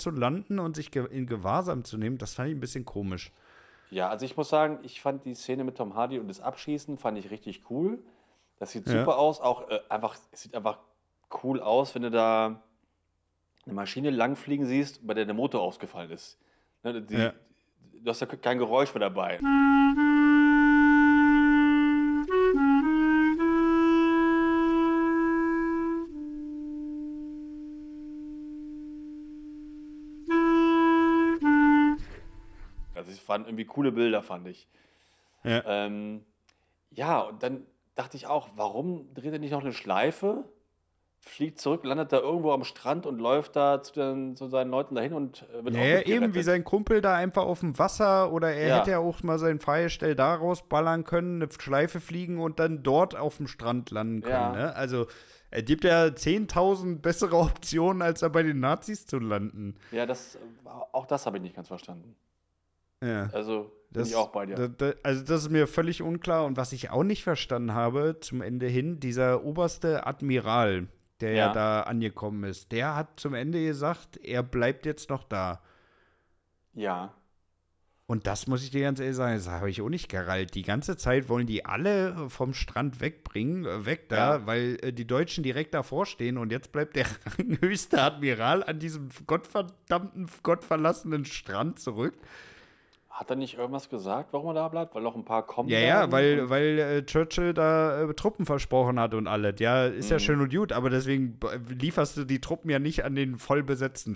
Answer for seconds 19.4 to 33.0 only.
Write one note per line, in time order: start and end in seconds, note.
19.40 19.94 C#4
19.94 22.26 D4
22.27 22.54 F#4
22.54 22.81 C#4
22.81 23.35 D#4
23.35 26.07 E4
26.07 30.27 D4
30.27 31.36 E4
31.41 31.95 D4